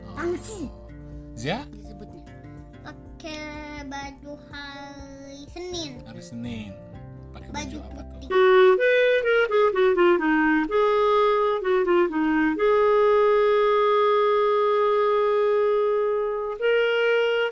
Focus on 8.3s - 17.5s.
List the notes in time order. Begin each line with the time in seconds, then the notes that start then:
8.30 F#4
8.77 B4
9.23 A#4
9.48 G#4
9.72 F#4
9.95 F4
10.18 D#4
10.68 G#4
11.61 F#4
11.85 F4
12.08 D#4
12.55 G#4
16.59 A#4